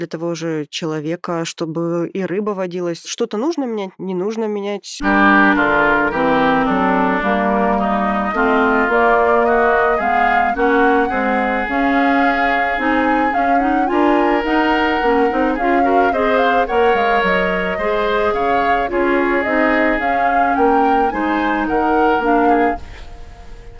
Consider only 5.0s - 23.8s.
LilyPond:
<<
  \new Staff \with { instrumentName = "flute" } { \time 4/4 \tempo 4 = 108 ais'2. a'4 | ais'4 dis''2 d''4 | dis''4 f''4 fis''2 | f''2 gis''4 f''8 fis''8 |
gis''4 fis''2 f''4 | dis''8 f''8 fis''8 f''8 dis''2 | f''4 cis''4 dis''4 f''4 | g''4 gis''4 fis''4 f''4 | }
  \new Staff \with { instrumentName = "oboe" } { \time 4/4 g'4 f'4 g'4 d'4~ | d'4 dis'4 f'2 | fis'4 gis'4 fis'4 gis'4~ | gis'1 |
ais'2. gis'8 ais'8 | c''4 cis''2 c''4 | cis''4 gis'2. | ais'4 c''4 ais'4. gis'8 | }
  \new Staff \with { instrumentName = "clarinet" } { \time 4/4 d'2 c'2 | ais2 c'4 ais4~ | ais4 b4 cis'4 gis4 | cis'2 dis'4 cis'8 dis'8 |
f'4 dis'4 cis'8 dis'8 f'8 fis'8 | gis'4 ais'2 gis'4~ | gis'4 f'4 dis'4 cis'4~ | cis'4 dis'2 d'4 | }
  \new Staff \with { instrumentName = "bassoon" } { \time 4/4 g4 d4 e4 fis4 | g2 a4 ais4~ | ais4 gis4 ais4 c'4 | cis'2 c'4 cis'4 |
d'4 dis'4 ais8 c'8 cis'4 | c'4 ais8 gis8 fis4 gis4 | cis4 cis'4 c'4 cis'4 | ais4 gis4 dis4 ais4 | }
>>